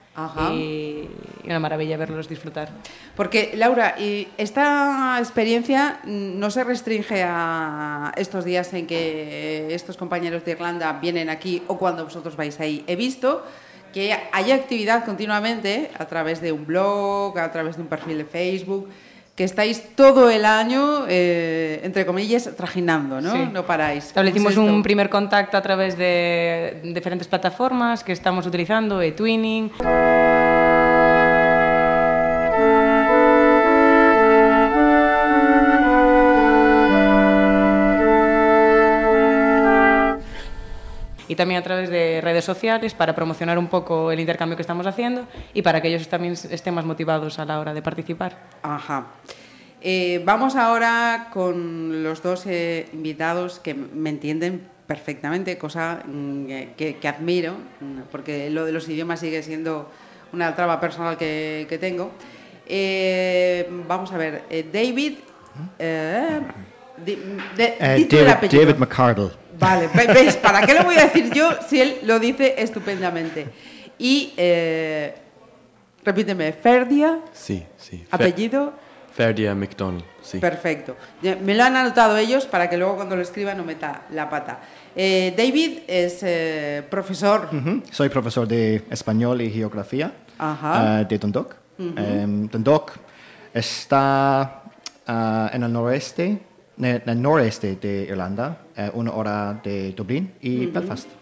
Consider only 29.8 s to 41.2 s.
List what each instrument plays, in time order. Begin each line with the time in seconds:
29.80 bassoon E3, clarinet B3, oboe G#4, flute E5
32.51 bassoon A3, clarinet C#4, oboe A4
33.05 bassoon B3, clarinet D4
33.61 bassoon C#4, clarinet E4
34.14 bassoon A3, clarinet C#4
34.70 clarinet D4, bassoon D4, flute F#5
35.28 bassoon C#4
35.81 bassoon B3, oboe B4
36.34 bassoon A3
36.87 bassoon G3, flute E5
37.97 bassoon A3, oboe A4
39.09 clarinet C#4
39.62 oboe G4